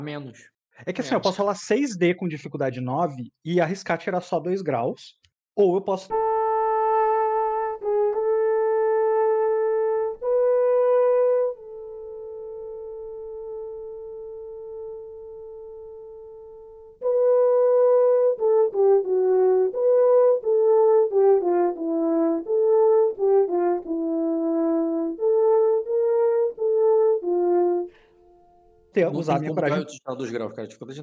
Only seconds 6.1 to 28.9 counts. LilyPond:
\new Staff \with { instrumentName = "horn" } { \time 4/4 \tempo 4 = 88 a'2~ a'8 gis'8 a'4~ | a'2 b'2 | a'1~ | a'1 |
b'2 a'8 g'8 fis'4 | b'4 a'4 g'8 f'8 e'4 | a'4 g'8 f'8 e'2 | a'4 ais'4 a'4 f'4 | }